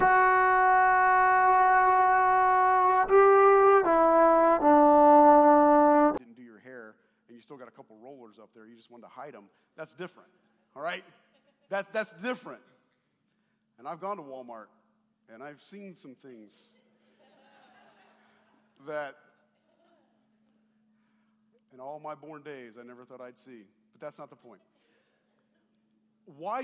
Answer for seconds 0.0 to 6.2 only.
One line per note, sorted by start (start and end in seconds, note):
0.00 3.08 F#4
3.08 3.84 G4
3.84 4.60 E4
4.60 6.14 D4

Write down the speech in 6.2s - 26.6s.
didn't do your hair and you still got a couple rollers up there, you just wanted to hide them, that's different. All right? That's that's different. And I've gone to Walmart and I've seen some things that in all my born days I never thought I'd see. But that's not the point. Why